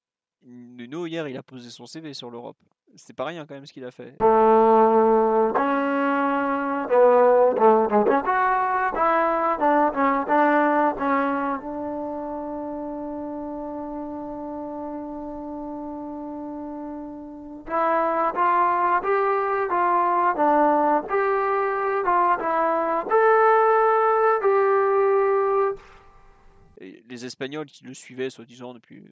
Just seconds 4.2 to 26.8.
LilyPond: \new Staff \with { instrumentName = "trombone" } { \time 4/4 \tempo 4 = 89 a2 cis'2 | b4 a8 gis16 cis'16 fis'4 e'4 | d'8 cis'8 d'4 cis'4 d'4~ | d'1~ |
d'1 | e'4 f'4 g'4 f'4 | d'4 g'4. f'8 e'4 | a'2 g'2 | }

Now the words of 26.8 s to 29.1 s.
les Espagnols qui le suivaient, soi-disant, depuis.